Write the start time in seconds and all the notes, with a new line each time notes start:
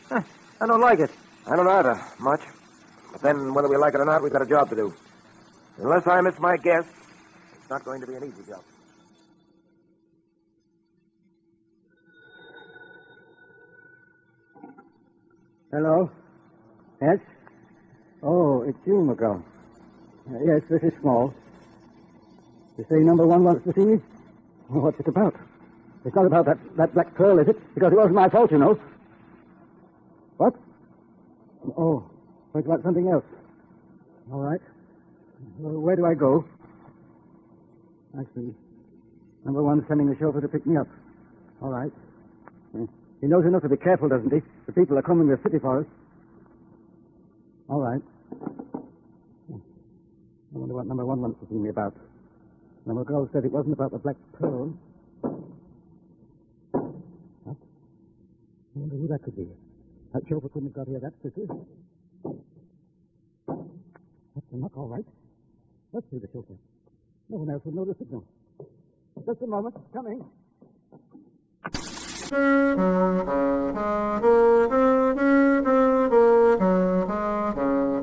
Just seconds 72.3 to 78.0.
72.31 C#4
72.76 F#3
73.25 C#3
73.74 G#3
74.21 A#3
74.69 C4
75.15 C#4
75.64 C4
76.09 A#3
76.59 F#3
77.07 G#3
77.54 C#3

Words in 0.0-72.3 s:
I don't like it. I don't either, much. But then, whether we like it or not, we've got a job to do. Unless I miss my guess, it's not going to be an easy job. Hello? Yes? Oh, it's you, McGraw. Uh, yes, this is Small. You say number one wants to see me? Well, what's it about? It's not about that, that black pearl, is it? Because it wasn't my fault, you know. What? Oh, it's about something else. All right. Well, where do I go? I see. Number one's sending the chauffeur to pick me up. All right. He knows enough to be careful, doesn't he? The people are coming to the city for us. All right. I wonder what number one wants to see me about. Number girl said it wasn't about the black pearl. What? I wonder who that could be. That chauffeur couldn't have got here that quickly. That's the knock, all right. Let's see the chauffeur. No one else would know the signal. Just a moment. Coming.